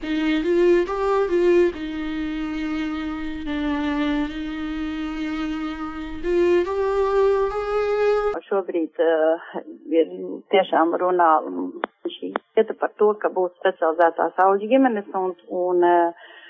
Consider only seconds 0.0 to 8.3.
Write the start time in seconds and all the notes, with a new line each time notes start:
0.02 D#4
0.43 F4
0.86 G4
1.28 F4
1.74 D#4
3.46 D4
4.29 D#4
6.23 F4
6.65 G4
7.50 G#4